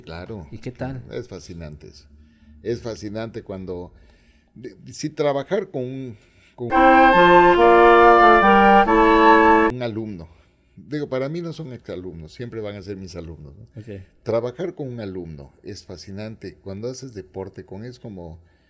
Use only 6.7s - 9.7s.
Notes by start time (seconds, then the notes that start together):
6.70 C4 E4 C5 G5
7.11 F3 F4 A5
7.56 A#3 D5 F5
8.20 A3
8.40 G3 A#4 G5
8.85 A3 E4 C#5 A5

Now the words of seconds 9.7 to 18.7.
un alumno, digo, para mí no son exalumnos, siempre van a ser mis alumnos. ¿no? Ok. Trabajar con un alumno es fascinante. Cuando haces deporte con es como...